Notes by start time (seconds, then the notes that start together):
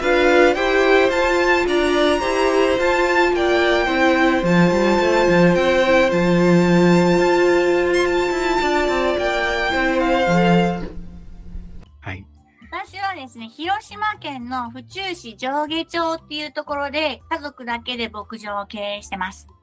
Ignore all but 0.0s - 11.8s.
0.00 D4 F4 B4 F5
0.54 E4 G4 C5 G5
1.09 F4 A5
1.66 D4 D5 A#5
2.19 E4 G4 C5
2.78 F4 A5
3.32 A#3 D5 G5
3.85 C4 E4 C5
4.42 F3 F4 A5
4.71 G3
4.99 A3
5.28 F3
5.54 C4 G5
5.86 E4
6.09 F3 F4 A5
7.18 F4
7.93 C6
8.05 A5
8.31 E4
8.60 D4 D5
8.88 C4
9.18 A#3 G5
9.69 C4 E4 C5
9.99 F5
10.26 F3 A4